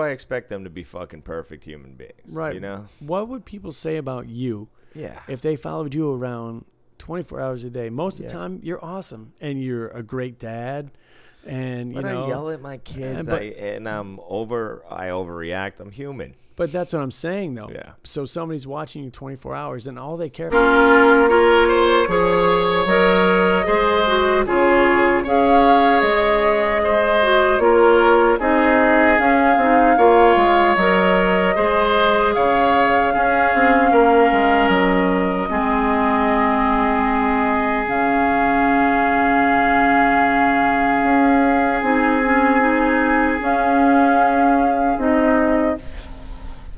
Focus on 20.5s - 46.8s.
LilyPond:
<<
  \new Staff \with { instrumentName = "flute" } { \time 4/4 \tempo 4 = 76 ais'4 cis''2 dis''4~ | dis''4 cis''4 f''4 dis''4~ | dis''4 cis''4 dis''4 f''4~ | f''4 dis''2 f''4~ |
f''2 dis''2~ | dis''2 f''2~ | f''2. gis''4~ | gis''4 f''2 dis''4 | }
  \new Staff \with { instrumentName = "oboe" } { \time 4/4 f'4 ais'8 c''8 cis''2 | c''4 gis'4 cis''2 | c''4 ais'4 gis'2 | cis''2 c''4 cis''4 |
gis'4 ais'2 gis'4~ | gis'1~ | gis'1~ | gis'1 | }
  \new Staff \with { instrumentName = "clarinet" } { \time 4/4 cis'4 f'4 gis'4 ais'4 | gis'8 fis'8 f'4 gis'2~ | gis'8 fis'8 f'4 dis'4 cis'8 dis'8 | f'4 ais'4 gis'2 |
cis'2. c'4~ | c'2 cis'2~ | cis'2. dis'8 cis'8 | dis'4 cis'2 dis'4 | }
  \new Staff \with { instrumentName = "bassoon" } { \time 4/4 ais2 f4 fis4 | gis4 cis4 cis'4 gis4~ | gis4 ais4 c'4 cis'8 c'8 | ais8 gis8 fis4 gis4 cis4 |
cis'8 c'8 ais8 gis8 fis4 gis4~ | gis2 cis2~ | cis2 cis'4 c'4~ | c'4 cis'2 c'4 | }
>>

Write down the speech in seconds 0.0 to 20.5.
I expect them to be fucking perfect human beings? Right. You know? what would people say about you Yeah. if they followed you around 24 hours a day most of the time you're awesome and you're a great dad and you But know I yell at my kids, but- I, and I'm over. I overreact. I'm human. But that's what I'm saying, though. Yeah. So somebody's watching you 24 hours, and all they care